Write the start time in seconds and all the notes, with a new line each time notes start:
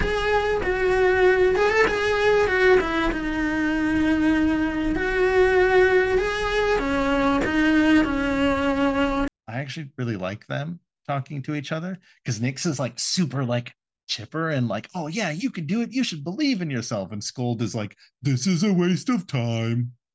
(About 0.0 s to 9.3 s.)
0.00 G#4
0.63 F#4
1.55 G#4
1.70 A4
1.87 G#4
2.47 F#4
2.80 E4
3.11 D#4
4.95 F#4
6.17 G#4
6.78 C#4
7.44 D#4
8.04 C#4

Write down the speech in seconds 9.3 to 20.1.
I actually really like them talking to each other because Nyx is like super like chipper and like, oh yeah, you can do it. You should believe in yourself. And Scold is like, this is a waste of time.